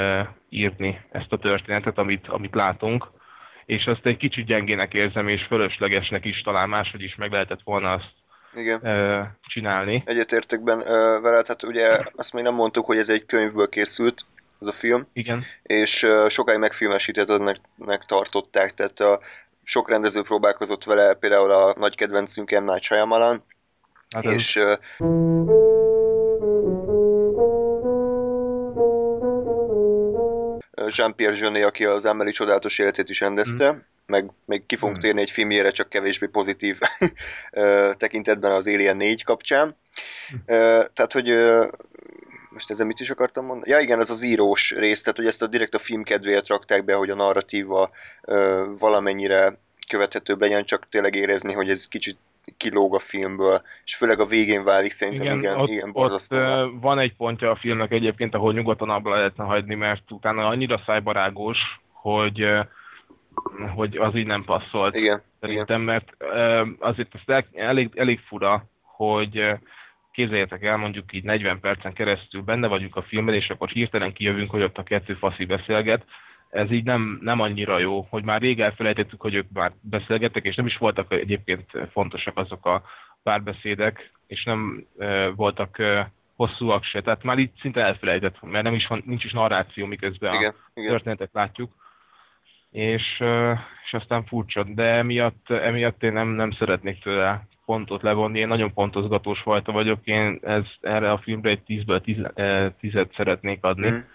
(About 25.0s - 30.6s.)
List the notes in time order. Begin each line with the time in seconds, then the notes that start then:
25.00 E3
25.46 A3
26.40 G#3
26.64 F#3
26.86 G#3
27.37 A#3
27.81 B3
28.76 A#3
29.20 B3
29.46 A#3
29.68 G#3
30.13 A#3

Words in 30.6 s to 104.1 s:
Jean-Pierre Jeunet, aki az Amelie csodálatos életét is rendezte, meg még ki fogunk Mm. térni egy filmjére, csak kevésbé pozitív tekintetben az Alien 4 kapcsán. Ö, Tehát, hogy ö, most ezzel mit is akartam mondani? Ja igen, ez az írós rész, tehát hogy ezt a direkt a film kedvéért rakták be, hogy a narratíva ö, valamennyire követhető legyen, csak tényleg érezni, hogy ez kicsit kilóg a filmből, és főleg a végén válik szerintem igen, igen, ott, igen ott borzasztóan. ö, van egy pontja a filmnek egyébként, ahol nyugodtan abba lehetne hagyni, mert utána annyira szájbarágos, hogy, hogy az így nem passzolt. Igen, igen. Szerintem, mert ö, azért el, elég, elég fura, hogy képzeljétek el, mondjuk így 40 percen keresztül benne vagyunk a filmben, és akkor hirtelen kijövünk, hogy ott a kettő faszi beszélget. Ez így nem, nem annyira jó, hogy már rég elfelejtettük, hogy ők már beszélgettek, és nem is voltak egyébként fontosak azok a párbeszédek, és nem ö, voltak ö, hosszúak se. Tehát már így szinte elfelejtett, mert nem is van, nincs is narráció, miközben a Igen, igen. történetet látjuk. És, ö, és aztán furcsa, de emiatt, emiatt én nem, nem szeretnék tőle pontot levonni. Én nagyon pontozgatós fajta vagyok, én ez, erre a filmre egy 10-ből 10, eh, 10-et szeretnék adni, Mhm.